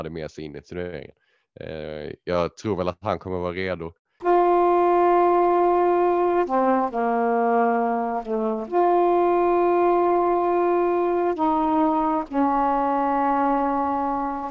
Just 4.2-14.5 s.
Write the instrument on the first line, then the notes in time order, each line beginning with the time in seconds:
saxophone
4.22 F4
6.45 C4
6.90 A#3
8.22 A3
8.67 F4
11.34 D#4
12.27 C#4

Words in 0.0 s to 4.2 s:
hade med sig in i turneringen. Jag tror väl att han kommer vara redo